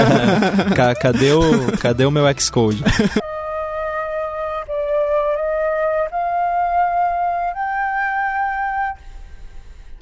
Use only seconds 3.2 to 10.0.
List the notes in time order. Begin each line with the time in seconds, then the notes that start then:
3.20 D#5
4.67 D5
5.36 D#5
6.10 F5
7.53 G5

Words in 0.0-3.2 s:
ah, ca- cadê, o, cadê o meu Xcode?